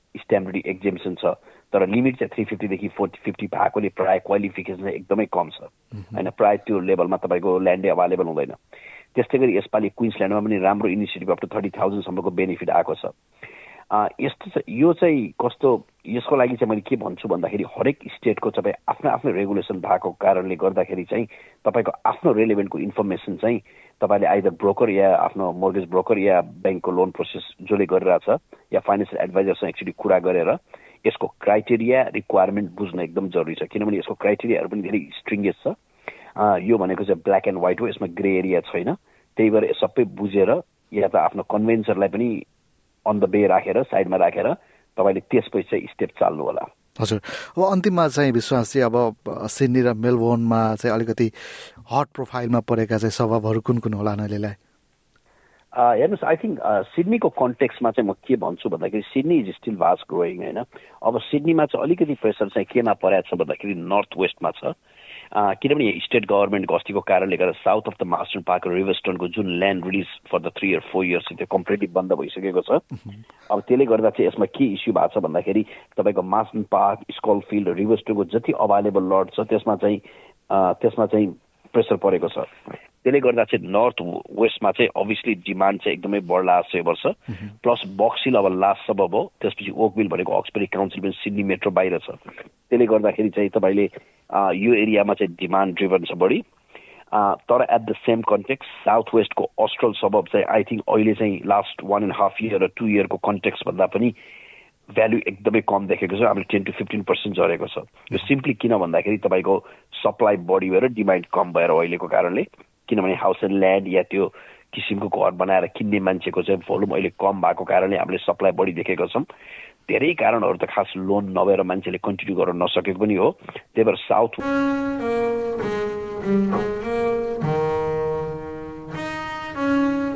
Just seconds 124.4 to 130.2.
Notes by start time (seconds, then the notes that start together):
124.40 C#4
124.99 A#3
125.61 G#3
126.22 G3
126.55 G#3
126.82 A#3
127.42 D#3
128.94 D#4
129.55 C#4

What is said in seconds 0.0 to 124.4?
स्ट्याम्प ड्युटी एक्जेम्सन छ तर लिमिट चाहिँ थ्री फिफ्टीदेखि फोर्टी फिफ्टी भएकोले प्रायः क्वालिफिकेसन चाहिँ एकदमै कम छ होइन? प्रायः त्यो लेभलमा तपाईँको ल्यान्डै अभाइलेबल हुँदैन। त्यस्तै गरी यसपालि क्विन्सल्यान्डमा पनि राम्रो इनिसिएटिभ अप टु थर्टी थाउजन्डसम्मको बेनिफिट आएको छ। यस्तो यो चाहिँ कस्तो यसको लागि चाहिँ मैले के भन्छु भन्दाखेरि हरेक स्टेटको तपाईँ आफ्नो आफ्नो रेगुलेसन भएको कारणले गर्दाखेरि चाहिँ तपाईँको आफ्नो रेलिभेन्टको इन्फर्मेसन चाहिँ तपाईँले आइदर ब्रोकर या आफ्नो मोर्गेज ब्रोकर या ब्याङ्कको लोन प्रोसेस जसले गरिरहेछ या फाइनेन्सियल एडभाइजरसँग एक्चुली कुरा गरेर यसको क्राइटेरिया रिक्वायरमेन्ट बुझ्न एकदम जरुरी छ। किनभने यसको क्राइटेरियाहरू पनि धेरै स्ट्रिङ्गेस छ। यो भनेको चाहिँ ब्ल्याक एन्ड व्हाइट हो यसमा ग्रे एरिया छैन। त्यही भएर सबै बुझेर या त आफ्नो कन्भेन्सरलाई पनि अन द बे राखेर साइडमा राखेर तपाईँले त्यसपछि चाहिँ स्टेप चाल्नु होला हजुर। अब अन्तिममा चाहिँ विश्वास चाहिँ अब सिडनी र मेलबोर्नमा चाहिँ अलिकति हट प्रोफाइलमा परेका चाहिँ स्वभावहरू कुन कुन होला अहिलेलाई हेर्नुहोस् आई थिङ्क सिडनीको कन्टेक्समा चाहिँ म के भन्छु भन्दाखेरि Sydney is still vast growing होइन? अब सिडनीमा चाहिँ अलिकति प्रेसर चाहिँ केमा परेको छ भन्दाखेरि नर्थ वेस्टमा छ। किनभने स्टेट गभर्मेन्टको अस्तिको कारणले गर्दा south of the Marsden park रिभरस्टोनको जुन land release for the three year four years त्यो कम्प्लिटली बन्द भइसकेको छ। अब त्यसले गर्दा चाहिँ यसमा के इस्यु भएको छ भन्दाखेरि तपाईँको मास्टन पार्क स्कल फिल्ड रिभरस्टोनको जति अभाइलेबल लड छ त्यसमा चाहिँ त्यसमा चाहिँ प्रेसर परेको छ। त्यसले गर्दा चाहिँ नर्थ वेस्टमा चाहिँ अभियसली डिमान्ड चाहिँ एकदमै बढ्ला छ। यो वर्ष प्लस बक्सिल अब लास्ट सबब हो त्यसपछि ओकबिल भनेको अक्सपेरी काउन्सिल पनि सिडनी मेट्रो बाहिर छ। त्यसले गर्दाखेरि चाहिँ तपाईँले यो एरियामा चाहिँ डिमान्ड ड्रिभन छ बढी तर at the same context south वेस्टको Austral suburb चाहिँ आई थिङ्क अहिले चाहिँ last one and half year र टु इयरको कन्टेक्स भन्दा पनि भ्याल्यु एकदमै कम देखेको छ। हामीले टेन टु फिफ्टिन पर्सेन्ट झरेको छ। यो सिम्पली किन भन्दाखेरि तपाईँको सप्लाई बढी भएर डिमान्ड कम भएर अहिलेको कारणले किनभने हाउस एन्ड ल्यान्ड या त्यो किसिमको घर बनाएर किन्ने मान्छेको चाहिँ भोल्युम अहिले कम भएको कारणले हामीले सप्लाई बढी देखेको छौँ। धेरै कारणहरू त खास लोन नभएर मान्छेले कन्टिन्यू गर्न नसकेको पनि हो। त्यही भएर south